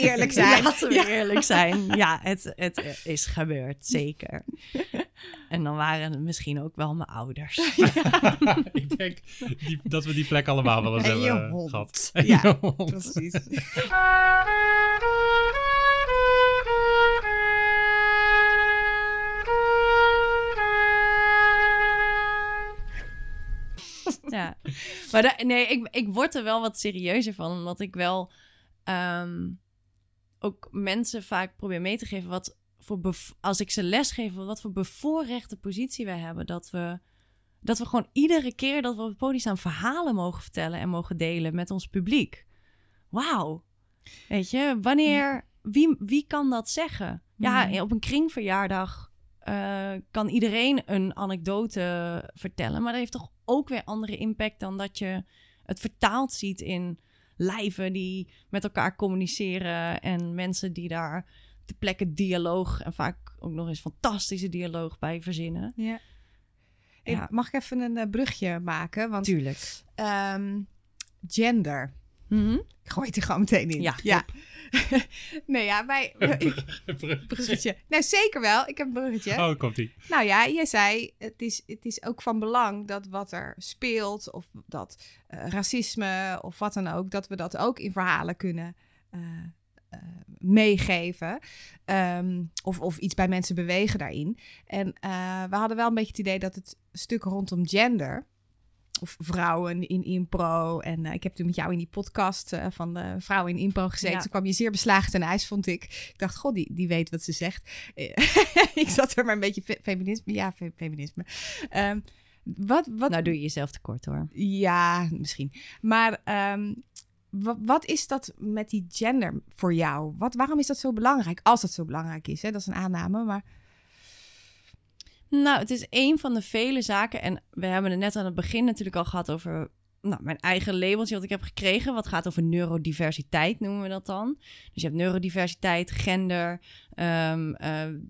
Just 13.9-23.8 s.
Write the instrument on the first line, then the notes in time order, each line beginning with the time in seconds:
oboe
13.90 F#4
14.45 G#4
15.01 A#4
15.53 C#5
16.07 B4
16.65 A#4
17.22 G#4
19.47 A#4
20.56 G#4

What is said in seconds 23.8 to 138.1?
Ja. Maar da- nee, ik, ik word er wel wat serieuzer van. Omdat ik wel ehm, ook mensen vaak probeer mee te geven... Wat voor als ik ze les geef, wat voor bevoorrechte positie wij hebben. Dat we, dat we gewoon iedere keer dat we op het podium staan... verhalen mogen vertellen en mogen delen met ons publiek. Wauw. Weet je, wanneer... Wie, wie kan dat zeggen? Ja, Mhm. op een kringverjaardag eh, kan iedereen een anekdote vertellen. Maar dat heeft toch ook weer andere impact dan dat je het vertaald ziet in lijven die met elkaar communiceren. En mensen die daar te plekke dialoog en vaak ook nog eens fantastische dialoog bij verzinnen. Ja. Hey, Ja. Mag ik even een eh, brugje maken? Want Tuurlijk. ehm, gender. Mhm. Ik gooi het er gewoon meteen in. Ja, nee, ja, wij... bruggetje. Nee, zeker wel. Ik heb een bruggetje. Oh, komt ie. Nou ja, je zei, het is, het is ook van belang dat wat er speelt, of dat eh, racisme of wat dan ook, dat we dat ook in verhalen kunnen eh, meegeven. Ehm, of, of iets bij mensen bewegen daarin. En eh, we hadden wel een beetje het idee dat het stuk rondom gender. Of vrouwen in impro. En eh, ik heb toen met jou in die podcast eh, van de vrouwen in impro gezeten. Ja. Toen kwam je zeer beslagen ten ijs, vond ik. Ik dacht, god, die, die weet wat ze zegt. Eh, ik zat er maar een beetje fe- feminisme. Ja, fe- feminisme. Ehm, wat, wat, Nou doe je jezelf tekort hoor. ja, misschien. Maar ehm, wat is dat met die gender voor jou? Wat, waarom is dat zo belangrijk? Als dat zo belangrijk is, hè? dat is een aanname. Maar Nou, het is een van de vele zaken. En we hebben het net aan het begin natuurlijk al gehad over nou, mijn eigen labeltje wat ik heb gekregen. Wat gaat over neurodiversiteit, noemen we dat dan. Dus je hebt neurodiversiteit, gender, um,